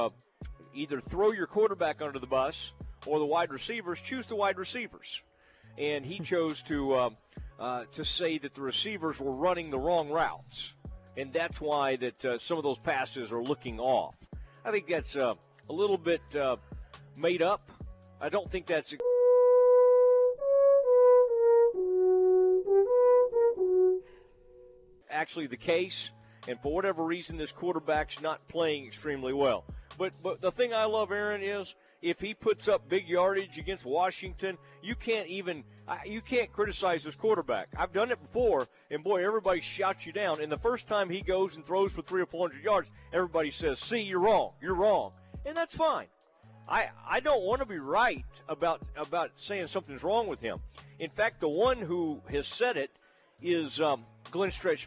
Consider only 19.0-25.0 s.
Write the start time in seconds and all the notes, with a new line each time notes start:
19.00 B4
20.38 C#5
20.83 B4
21.28 A#4
21.74 F#4
22.65 G4
22.85 B4
23.32 A#4
23.56 F#4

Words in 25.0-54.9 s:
actually the case. And for whatever reason, this quarterback's not playing extremely well. But but the thing I love, Aaron, is if he puts up big yardage against Washington, you can't even you can't criticize this quarterback. I've done it before, and boy, everybody shouts you down. And the first time he goes and throws for three or four hundred yards, everybody says, "See, you're wrong. You're wrong," and that's fine. I, I don't want to be right about about saying something's wrong with him. In fact, the one who has said it is um, Glenn Stretch